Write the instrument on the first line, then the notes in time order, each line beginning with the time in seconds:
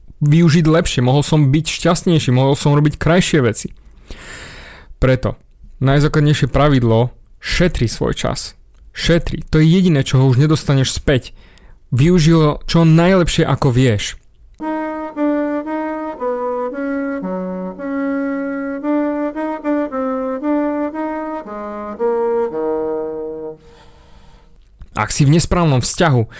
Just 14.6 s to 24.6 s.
bassoon
14.60 D#4
15.15 D4
15.65 D#4
16.18 B3
16.71 C#4
17.21 F#3
17.77 C#4
18.81 D4
19.34 D#4
19.63 D4
19.90 C4
20.40 D4
20.92 D#4
21.45 G#3
21.98 A#3
22.50 D#3